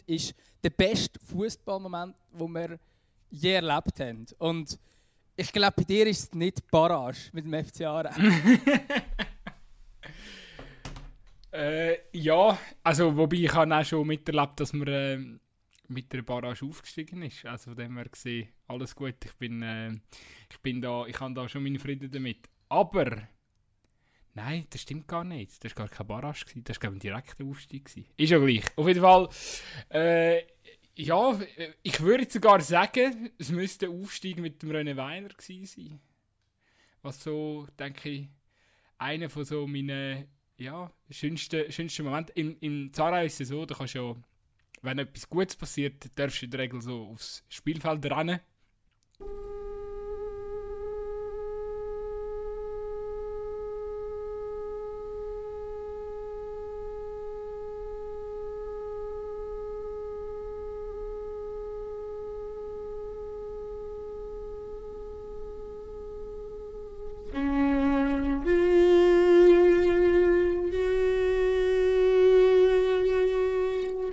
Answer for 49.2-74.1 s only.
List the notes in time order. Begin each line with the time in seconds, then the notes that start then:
49.21 G#4
67.32 C#4
68.45 F4
70.70 F#4